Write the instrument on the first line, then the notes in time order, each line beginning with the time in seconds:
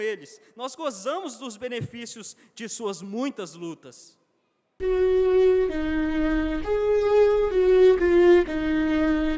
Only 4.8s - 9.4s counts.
viola
4.80 F#4
5.69 D#4
6.63 G#4
7.51 F#4
7.98 F4
8.47 D#4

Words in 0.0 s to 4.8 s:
eles, nós gozamos dos benefícios de suas muitas lutas.